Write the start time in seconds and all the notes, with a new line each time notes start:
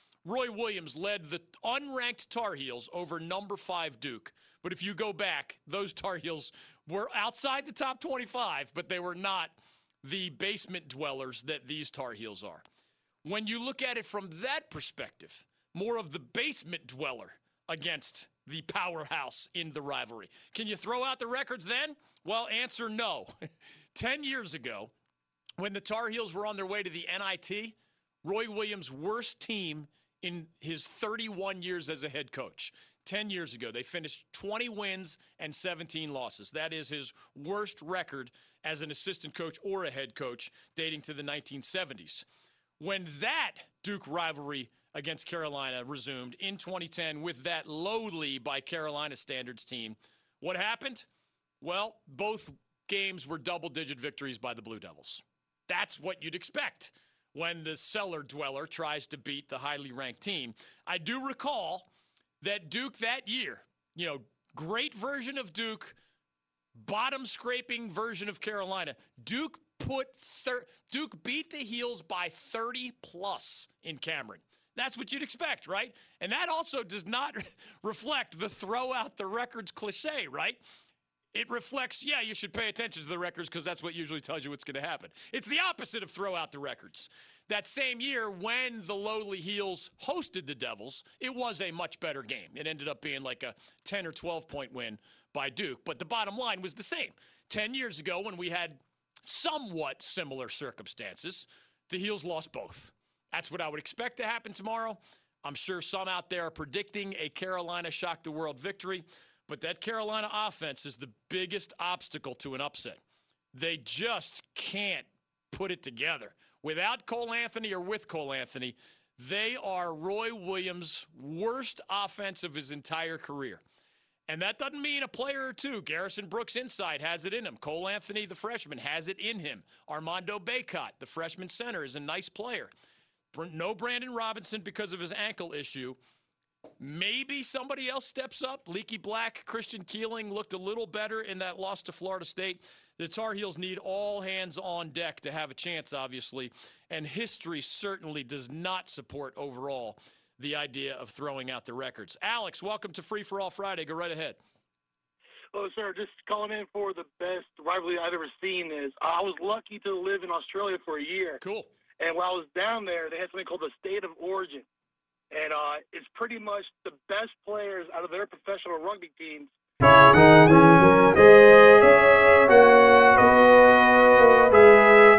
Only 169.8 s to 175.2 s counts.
169.80 C#3 E4 G#4 C#5
170.13 D#3 D#4 F#5
170.47 E3 C#4 G#5
170.79 F#3 A#4
171.15 G#3 G#4 C5 D#5
171.80 C#4 C#5 E5
172.47 A#3 F#4 F#5
173.15 B3 B4 D#5
174.18 A#3
174.51 G#3 G#4 E5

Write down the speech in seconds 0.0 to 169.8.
Roy Williams led the unranked Tar Heels over number five Duke. But if you go back, those Tar Heels were outside the top 25, but they were not the basement dwellers that these Tar Heels are. When you look at it from that perspective, more of the basement dweller against the powerhouse in the rivalry. Can you throw out the records then? Well, answer no. 10 years ago, when the Tar Heels were on their way to the NIT, Roy Williams' worst team in his 31 years as a head coach. 10 years ago, they finished 20 wins and 17 losses. That is his worst record as an assistant coach or a head coach dating to the 1970s. When that Duke rivalry against Carolina resumed in 2010 with that lowly by Carolina standards team, what happened? Well, both games were double digit victories by the Blue Devils. That's what you'd expect when the cellar dweller tries to beat the highly ranked team. I do recall that Duke that year, you know, great version of Duke, bottom scraping version of Carolina. Duke put thir- Duke beat the Heels by 30 plus in Cameron. That's what you'd expect, right? And that also does not reflect the throw out the records cliche, right? It reflects, yeah, you should pay attention to the records because that's what usually tells you what's going to happen. It's the opposite of throw out the records. That same year, when the lowly Heels hosted the Devils, it was a much better game. It ended up being like a 10 or 12 point win by Duke, but the bottom line was the same. 10 years ago, when we had somewhat similar circumstances, the Heels lost both. That's what I would expect to happen tomorrow. I'm sure some out there are predicting a Carolina shock the world victory. But that Carolina offense is the biggest obstacle to an upset. They just can't put it together. Without Cole Anthony or with Cole Anthony, they are Roy Williams' worst offense of his entire career. And that doesn't mean a player or two. Garrison Brooks inside has it in him. Cole Anthony, the freshman, has it in him. Armando Bacot, the freshman center, is a nice player. No Brandon Robinson because of his ankle issue. Maybe somebody else steps up. Leaky Black, Christian Keeling looked a little better in that loss to Florida State. The Tar Heels need all hands on deck to have a chance, obviously. And history certainly does not support overall the idea of throwing out the records. Alex, welcome to Free for All Friday. Go right ahead. Hello, sir. Just calling in for the best rivalry I've ever seen. Is I was lucky to live in Australia for a year. Cool. And while I was down there, they had something called the State of Origin and uh, it's pretty much the best players out of their professional rugby teams